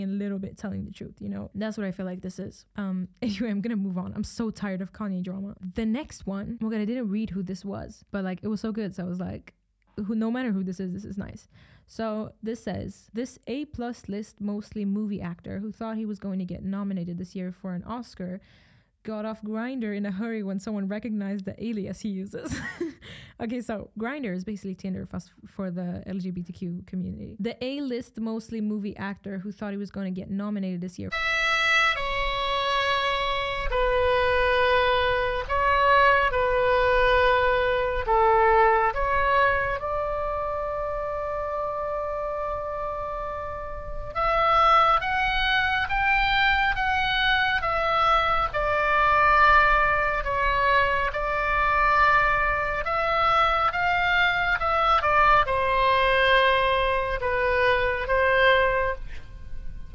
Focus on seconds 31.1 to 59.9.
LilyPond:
\new Staff \with { instrumentName = "oboe" } { \time 4/4 \tempo 4 = 69 e''4 cis''2 b'4~ | b'4 cis''4 b'2 | a'4 cis''4 d''2~ | d''2. e''4 |
fis''4 g''4 fis''4 e''4 | d''2 cis''4 d''4~ | d''4 e''4 f''4 e''8 d''8 | c''2 b'4 c''4 | }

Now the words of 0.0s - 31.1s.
and a little bit telling the truth you know? That's what i feel like this is. Um anyway i'm gonna move on. I'm so tired of kanye drama. The next one oh my god i didn't read who this was but like it was so good. So i was like who no matter who this is this is nice. So this says this a plus list mostly movie actor who thought he was going to get nominated this year for an oscar got off Grindr in a hurry when someone recognized the alias he uses. okay, so Grindr is basically Tinder for the LGBTQ community. The A-list, mostly movie actor who thought he was going to get nominated this year